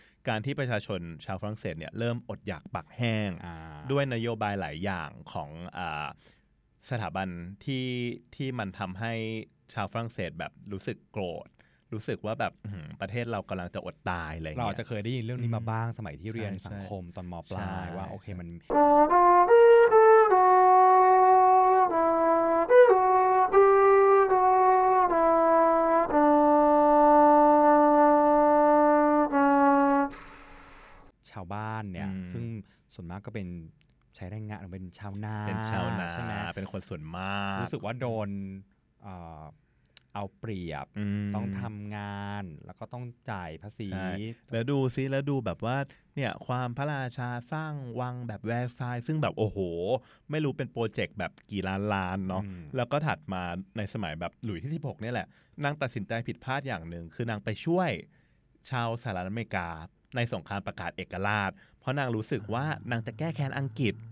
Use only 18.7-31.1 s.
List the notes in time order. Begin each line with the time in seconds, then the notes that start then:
18.70 D4
19.09 F4
19.47 A#4
19.90 A4
20.30 F#4
21.89 E4
22.69 B4
22.88 F#4
23.52 G4
24.29 F#4
25.09 E4
26.10 D4
29.30 C#4